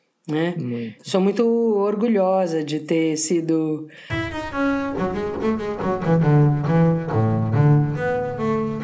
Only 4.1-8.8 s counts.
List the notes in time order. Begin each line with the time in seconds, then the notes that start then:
4.10 E4
4.31 D#4
4.52 C#4
4.98 F#3
5.13 G#3
5.42 A3
5.58 G#3
5.81 F#3
6.05 E3
6.23 D3
6.67 E3
7.12 A2
7.54 D3
7.95 B3
8.38 A3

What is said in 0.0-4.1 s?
Né? Muito. Sou muito orgulhosa de ter sido